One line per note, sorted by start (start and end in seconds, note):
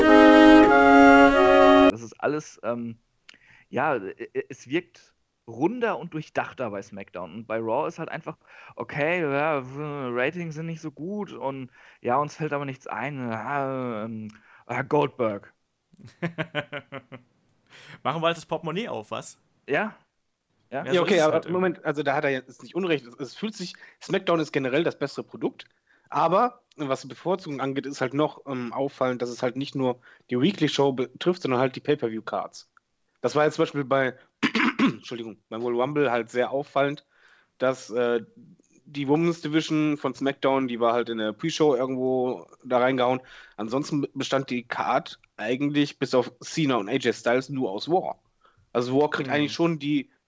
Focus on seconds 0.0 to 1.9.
0.00 0.67 C4
0.00 0.63 D#4
0.00 1.30 G#4
0.00 0.64 D#5
0.66 1.90 C#4
0.66 1.31 F5
1.30 1.90 F#4
1.30 1.90 D#5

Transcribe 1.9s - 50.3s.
Das ist alles, ähm, ja, es wirkt runder und durchdachter bei SmackDown. Und bei Raw ist halt einfach, okay, ja, Ratings sind nicht so gut und ja, uns fällt aber nichts ein. Ja, ähm, ah, Goldberg. Machen wir halt das Portemonnaie auf, was? Ja. Ja, ja, ja okay, aber halt Moment, also da hat er jetzt nicht unrecht. Es, es, fühlt sich, SmackDown ist generell das bessere Produkt, aber was die Bevorzugung angeht, ist halt noch ähm, auffallend, dass es halt nicht nur die Weekly Show betrifft, sondern halt die Pay-Per-View-Cards. Das war jetzt zum Beispiel bei, Entschuldigung, beim World Rumble halt sehr auffallend, dass äh, die Women's Division von SmackDown, die war halt in der Pre-Show irgendwo da reingehauen. Ansonsten bestand die Card eigentlich bis auf Cena und AJ Styles nur aus War. Also War kriegt mhm. eigentlich schon die,